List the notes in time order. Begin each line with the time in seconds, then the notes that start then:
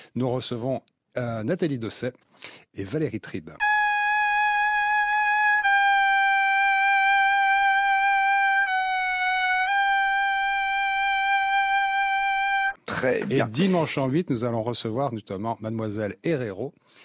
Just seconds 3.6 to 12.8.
3.60 G#5
5.62 G5
8.67 F#5
9.66 G5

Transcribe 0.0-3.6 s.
Nous recevons euh, Nathalie Dosset et Valérie Tribe.